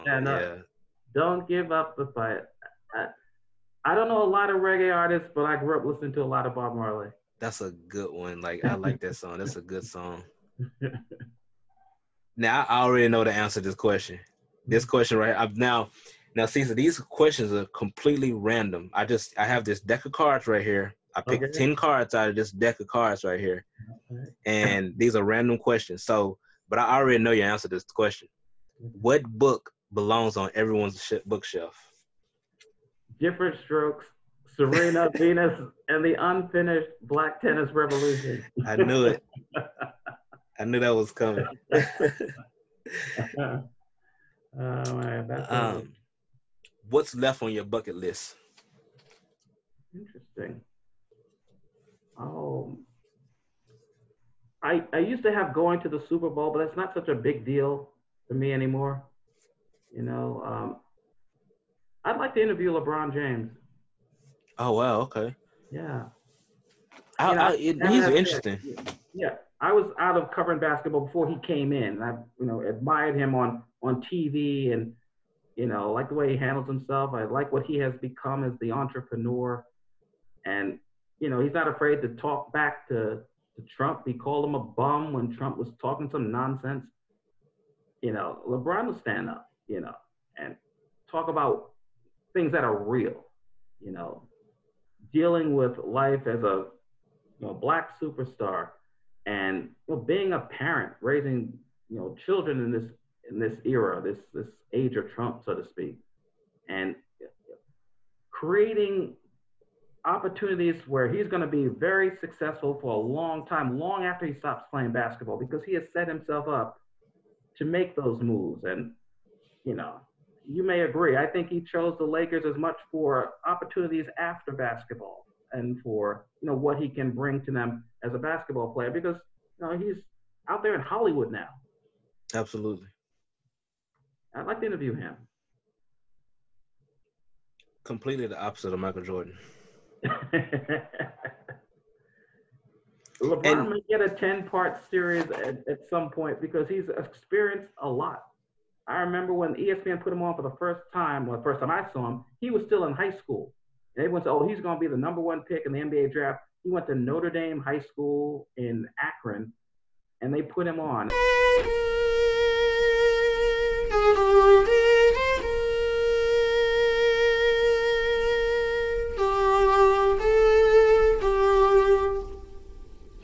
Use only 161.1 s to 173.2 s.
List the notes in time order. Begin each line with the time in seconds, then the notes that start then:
161.10 B4
161.65 A#4
163.91 G#4
164.15 G4
164.66 A#4
165.15 C5
165.42 A#4
169.17 G4
170.19 A4
171.21 G4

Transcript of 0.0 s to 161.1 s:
stand up. Yeah. Don't give up the fight. I, I don't know a lot of reggae artists, but I grew up listening to a lot of Bob Marley. That's a good one. Like I like that song. That's a good song. Now I already know the answer to this question. This question right. I've now now see so these questions are completely random. I just I have this deck of cards right here. I picked Okay. 10 cards out of this deck of cards right here. Okay. And these are random questions. So but I already know your answer to this question. What book belongs on everyone's sh- bookshelf? Different strokes, Serena Venus, and the unfinished Black Tennis Revolution. I knew it. I knew that was coming. oh man, that's um, what's left on your bucket list? interesting. Oh, I I used to have going to the Super Bowl, but that's not such a big deal for me anymore. You know, um, I'd like to interview LeBron James. Oh wow, okay. Yeah. I, I, it, he's interesting. Yeah, I was out of covering basketball before he came in. I, you know, admired him on on TV, and you know, like the way he handles himself. I like what he has become as the entrepreneur, and you know, he's not afraid to talk back to, to Trump. He called him a bum when Trump was talking some nonsense. You know, LeBron will stand up. You know, and talk about things that are real. You know, dealing with life as a you know, black superstar, and you know, being a parent, raising you know children in this in this era, this this age of Trump, so to speak, and creating opportunities where he's going to be very successful for a long time, long after he stops playing basketball, because he has set himself up to make those moves. And you know, you may agree. I think he chose the Lakers as much for opportunities after basketball and for you know what he can bring to them as a basketball player because you know he's out there in Hollywood now. Absolutely. I'd like to interview him. Completely the opposite of Michael Jordan. LeBron And- may get a 10 part series at, at some point because he's experienced a lot. I remember when ESPN put him on for the first time, well, the first time I saw him, he was still in high school. And everyone said, oh, he's going to be the number one pick in the NBA draft. He went to Notre Dame High School in Akron, and they put him on.